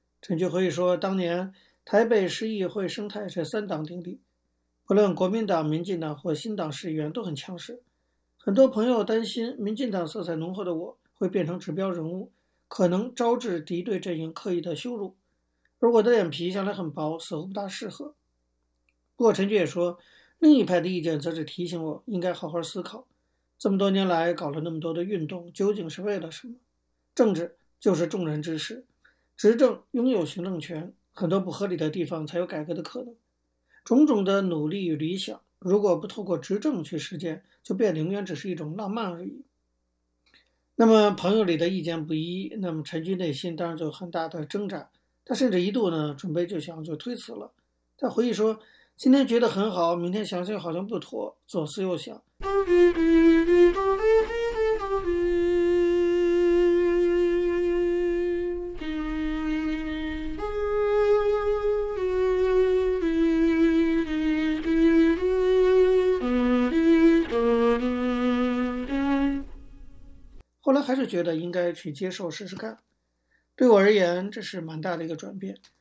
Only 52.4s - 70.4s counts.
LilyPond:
\new Staff \with { instrumentName = "viola" } { \time 4/4 \tempo 4 = 113 g'8 f'8 e'4 f'8 g'8 a'8 ais'8 | a'8 g'8 f'2.~ | f'1 | dis'2. gis'4~ |
gis'2 fis'2 | e'2 dis'4 e'4 | fis'2 b4 e'4 | ais4 b2 cis'4 | }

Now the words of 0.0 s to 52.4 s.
陈局回忆说，当年台北市议会生态是三党鼎立，不论国民党、民进党或新党市议员都很强势。很多朋友担心民进党色彩浓厚的我会变成指标人物。可能招致敌对阵营刻意的羞辱，而我的脸皮向来很薄，似乎不大适合。不过陈局也说，另一派的意见则是提醒我应该好好思考，这么多年来搞了那么多的运动，究竟是为了什么？政治就是众人之事，执政拥有行政权，很多不合理的地方才有改革的可能。种种的努力与理想，如果不透过执政去实践，就变得永远只是一种浪漫而已。那么朋友里的意见不一，那么陈军内心当然就有很大的挣扎。他甚至一度呢准备就想就推辞了。他回忆说：“今天觉得很好，明天想想好像不妥，左思右想，